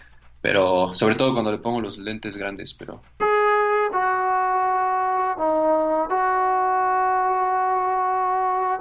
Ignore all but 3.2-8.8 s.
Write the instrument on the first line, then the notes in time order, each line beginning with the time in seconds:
trombone
3.20 G#4
3.93 F#4
5.37 D#4
6.09 F#4